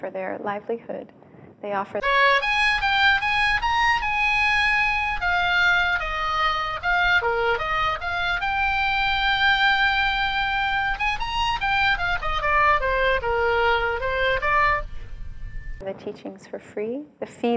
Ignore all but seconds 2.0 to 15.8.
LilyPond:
\new Staff \with { instrumentName = "oboe" } { \time 4/4 \tempo 4 = 150 cis''4 gis''4 g''4 gis''4 | ais''4 gis''2. | f''2 dis''2 | f''4 ais'4 dis''4 f''4 |
g''1~ | g''2~ g''8 gis''8 ais''4 | g''4 f''8 dis''8 d''4 c''4 | ais'2 c''4 d''4 | }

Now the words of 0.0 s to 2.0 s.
for their livelihood. They offer